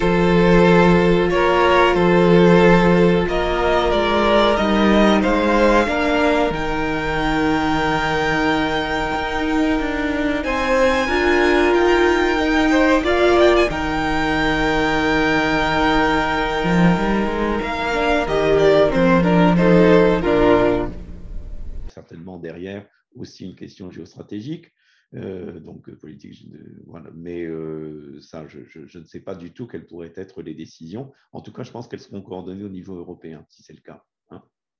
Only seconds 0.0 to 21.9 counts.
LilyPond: <<
  \new Staff \with { instrumentName = "violin" } { \time 4/4 \tempo 4 = 92 c''2 cis''4 c''4~ | c''4 dis''4 d''4 dis''4 | f''2 g''2~ | g''1 |
gis''2 g''2 | f''8 g''16 gis''16 g''2.~ | g''2. f''4 | dis''8 d''8 c''8 ais'8 c''4 ais'4 | }
  \new Staff \with { instrumentName = "violin" } { \time 4/4 a'2 ais'4 a'4~ | a'4 ais'2. | c''4 ais'2.~ | ais'1 |
c''4 ais'2~ ais'8 c''8 | d''4 ais'2.~ | ais'1~ | ais'2 a'4 f'4 | }
  \new Staff \with { instrumentName = "viola" } { \time 4/4 f'1~ | f'2. dis'4~ | dis'4 d'4 dis'2~ | dis'1~ |
dis'4 f'2 dis'4 | f'4 dis'2.~ | dis'2.~ dis'8 d'8 | g'4 c'8 d'8 dis'4 d'4 | }
  \new Staff \with { instrumentName = "cello" } { \time 4/4 f2 ais4 f4~ | f4 ais4 gis4 g4 | gis4 ais4 dis2~ | dis2 dis'4 d'4 |
c'4 d'4 dis'2 | ais4 dis2.~ | dis4. f8 g8 gis8 ais4 | dis4 f2 ais,4 | }
>>